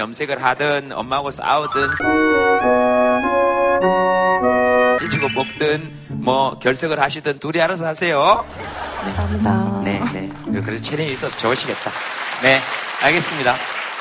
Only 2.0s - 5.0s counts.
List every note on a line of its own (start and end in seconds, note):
2.00 2.30 D#4
2.00 3.22 F#4
2.00 2.60 A#4
2.00 2.60 F#5
2.30 2.60 C#4
2.60 3.22 B3
2.60 3.20 D#5
2.60 3.80 G#5
3.22 3.80 C#4
3.22 3.81 F4
3.22 4.42 C#5
3.80 4.40 F#3
3.80 4.98 F#4
3.80 4.40 A#5
4.40 4.98 B3
4.40 4.98 B4
4.40 4.98 D#5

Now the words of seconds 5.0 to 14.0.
찢고 뽑든 뭐 결석을 하시든 둘이 알아서 하세요. 감사합니다. 네, 네. 그래서 체력이 있어서 좋으시겠다. 네, 알겠습니다.